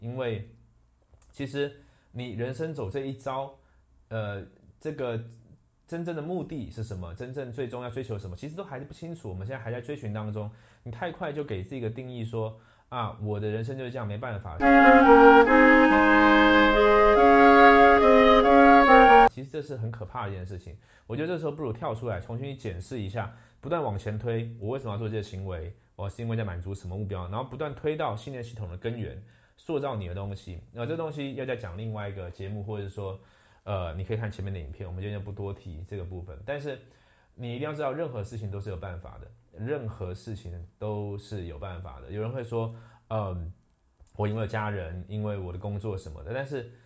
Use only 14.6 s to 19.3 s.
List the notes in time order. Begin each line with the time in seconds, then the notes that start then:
14.60 C#4 G#4 F5
14.83 C4
15.01 A#3 A#4 G5
15.44 C4 D#4 G#4 G#5
15.89 G#3 C5
16.72 G#4 D#5
17.15 C#4 C#5 F5
17.98 C4 D#5
18.42 C#4 C#5 F5
18.86 C4 A#4 G5
19.07 A#3